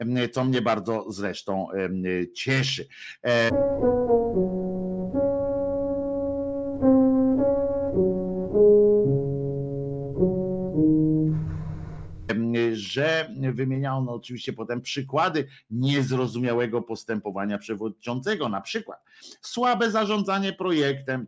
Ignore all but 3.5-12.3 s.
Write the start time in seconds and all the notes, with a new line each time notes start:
3.50 C#4
3.81 B3
4.06 A#3
4.33 F#3
5.13 C#4
6.81 C4
7.37 C#4
7.94 F#3
8.52 G#3
9.04 C#3
10.18 F#3
10.73 D#3